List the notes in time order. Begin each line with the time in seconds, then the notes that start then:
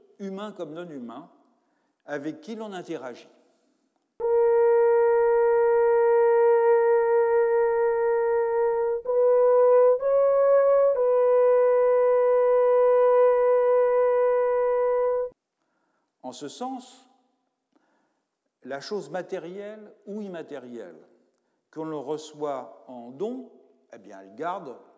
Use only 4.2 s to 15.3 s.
4.20 A#4
9.05 B4
9.99 C#5
10.95 B4